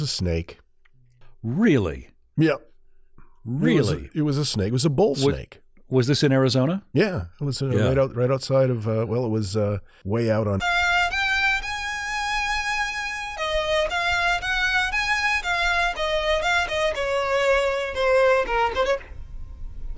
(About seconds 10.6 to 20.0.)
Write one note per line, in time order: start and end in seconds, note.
10.60 11.10 F5
11.10 11.61 G5
11.62 13.37 G#5
13.37 13.88 D#5
13.90 14.41 F5
14.41 14.92 F#5
14.92 15.42 G#5
15.43 15.93 F5
15.96 16.42 D#5
16.42 16.67 F5
16.68 16.94 D#5
16.95 17.94 C#5
17.94 18.45 C5
18.47 18.72 A#4
18.75 18.85 C5
18.85 18.98 C#5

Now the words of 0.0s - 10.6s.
a snake. Really? Yep. Really? It was a, it was a snake. It was a bull What- snake. Was this in Arizona? Yeah, it was uh, Yeah. right out right outside of. Uh, well, it was uh, way out on